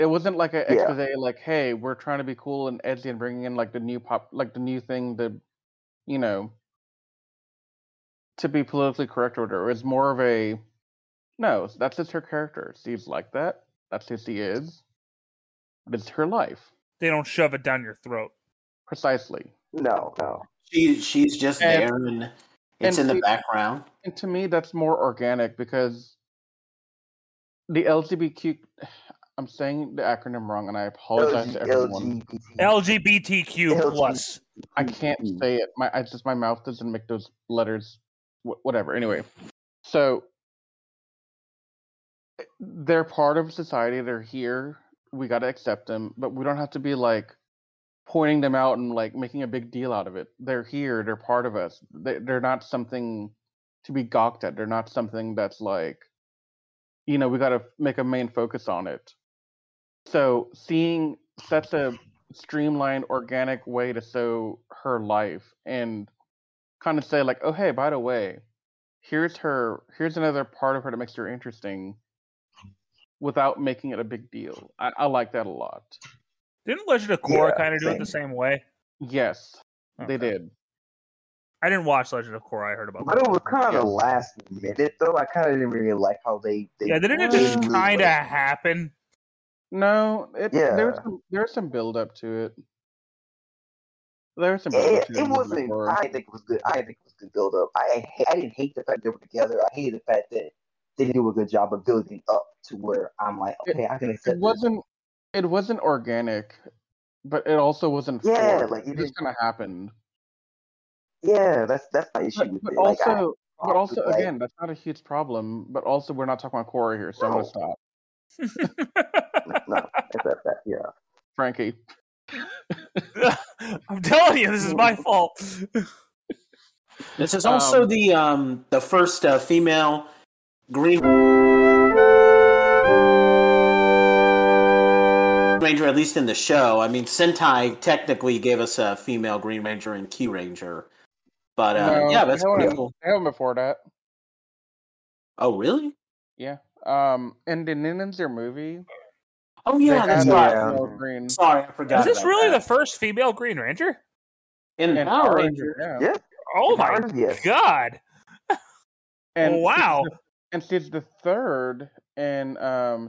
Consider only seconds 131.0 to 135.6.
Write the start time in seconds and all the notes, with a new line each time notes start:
131.00 C4 E4 G4 E5
131.90 A3 A4 C5 F#5
132.83 G3 D4 G5
133.79 B4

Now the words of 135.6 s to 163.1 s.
Ranger, at least in the show. I mean, Sentai technically gave us a female Green Ranger and Kyuranger, but uh, No, yeah, that's they pretty cool. they haven't before that. Oh, really? Yeah. Um, in the Ninja movie, Oh, yeah, had that's a right. Green. Sorry, I forgot. Is this about really that. the first female Green Ranger? in And Power Power Ranger? yeah. Yeah. Oh my Powers, yes. god! And wow. she's the- and she's the third in um